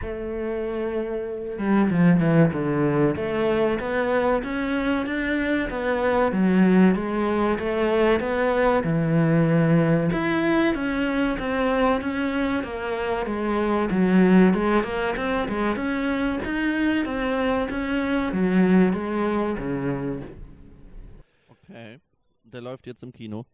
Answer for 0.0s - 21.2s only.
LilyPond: \new Staff \with { instrumentName = "cello" } { \time 4/4 \tempo 4 = 95 a2~ a8 g8 f8 e8 | d4 a4 b4 cis'4 | d'4 b4 fis4 gis4 | a4 b4 e2 |
e'4 cis'4 c'4 cis'4 | ais4 gis4 fis4 gis8 ais8 | c'8 gis8 cis'4 dis'4 c'4 | cis'4 fis4 gis4 cis4 | }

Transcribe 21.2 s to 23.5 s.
Okay. Der läuft jetzt im Kino.